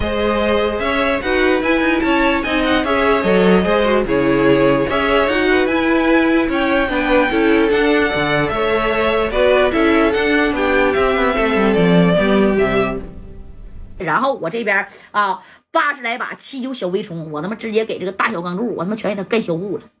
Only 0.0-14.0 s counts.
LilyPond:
<<
  \new Staff \with { instrumentName = "violin" } { \time 4/4 \tempo 4 = 148 dis''2 e''4 fis''4 | gis''4 a''4 gis''8 fis''8 e''4 | dis''2 cis''2 | e''4 fis''4 gis''2 |
g''2. fis''4~ | fis''4 e''2 d''4 | e''4 fis''4 g''4 e''4~ | e''4 d''2 e''4 | }
  \new Staff \with { instrumentName = "violin" } { \time 4/4 c''2 cis''4 b'4~ | b'4 cis''4 dis''4 cis''4~ | cis''4 c''4 gis'2 | cis''4. b'2~ b'8 |
cis''4 b'4 a'2 | d''4 cis''2 b'4 | a'2 g'2 | a'2 g'2 | }
  \new Staff \with { instrumentName = "viola" } { \time 4/4 gis'2. fis'4 | e'2 dis'4 gis'4 | a'4 gis'8 fis'8 e'2 | gis'4 fis'4 e'2~ |
e'4 d'4 e'4 d'4 | a'2. fis'4 | e'4 d'2 c'4~ | c'2 b4 g4 | }
  \new Staff \with { instrumentName = "cello" } { \time 4/4 gis2 cis'4 dis'4 | e'8 dis'8 cis'4 c'4 cis'4 | fis4 gis4 cis2 | cis'4 dis'4 e'2 |
cis'4 b4 cis'4 d'4 | d4 a2 b4 | cis'4 d'4 b4 c'8 b8 | a8 g8 f4 g4 c4 | }
>>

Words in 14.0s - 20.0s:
然后我这边啊，八十来把七九小微冲，我他妈直接给这个大小钢柱，我他妈全给他干销户了。